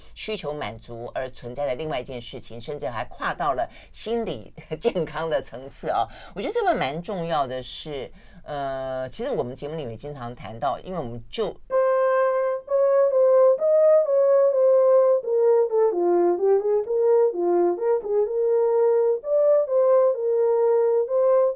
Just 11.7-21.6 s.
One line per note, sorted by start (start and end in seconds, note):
11.70 12.64 C5
12.67 13.11 C#5
13.11 13.57 C5
13.58 14.05 D#5
14.05 14.52 C#5
14.52 15.22 C5
15.23 15.70 A#4
15.70 15.92 A4
15.92 16.38 F4
16.38 16.60 G4
16.60 16.83 G#4
16.86 17.33 A#4
17.33 17.77 F4
17.77 18.00 A#4
18.03 18.26 G#4
18.26 19.20 A#4
19.23 19.67 D5
19.67 20.14 C5
20.14 21.07 A#4
21.07 21.54 C5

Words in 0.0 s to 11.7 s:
需求满足而存在的另外一件事情，甚至还跨到了心理 健康的层次啊。我觉得这个蛮重要的是，呃，其实我们节目里面经常谈到，因为我们就。